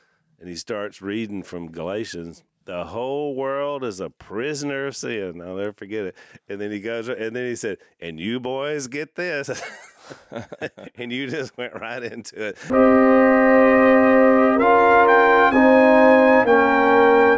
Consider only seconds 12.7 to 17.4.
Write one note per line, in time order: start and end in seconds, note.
12.70 14.58 C4
12.70 14.59 G4
12.70 14.55 C5
12.70 14.59 D#5
14.55 15.50 C#4
14.55 15.53 F4
14.55 15.49 A#4
14.55 15.06 F5
15.07 15.51 G5
15.50 16.43 C4
15.50 16.46 D#4
15.50 16.45 C5
15.50 16.45 G#5
16.43 17.37 A#3
16.43 17.37 C#4
16.43 17.37 A#4
16.43 17.37 G5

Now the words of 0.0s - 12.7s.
and he starts reading from Galatians. The whole world is a prisoner of sin. I'll never forget it. And then he goes, and then he said, "And you boys get this." and you just went right into it.